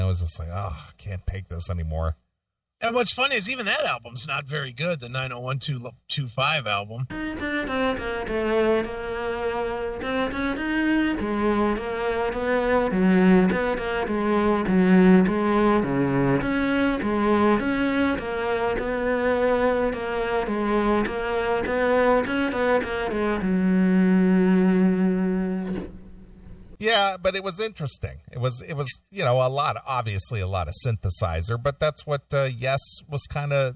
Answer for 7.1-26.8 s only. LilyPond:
\new Staff \with { instrumentName = "cello" } { \time 4/4 \tempo 4 = 103 dis'8 d'8 c'8 ais8 a4 ais4~ | ais4 c'8 cis'8 dis'4 gis4 | ais4 b4 fis4 b8 ais8 | gis4 fis4 gis4 cis4 |
cis'4 gis4 cis'4 ais4 | b2 ais4 gis4 | ais4 b4 cis'8 b8 ais8 gis8 | fis1 | }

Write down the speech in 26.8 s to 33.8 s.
Yeah, but it was interesting. It was it was you know a lot, obviously a lot of synthesizer, but that's what uh, Yes was kind of.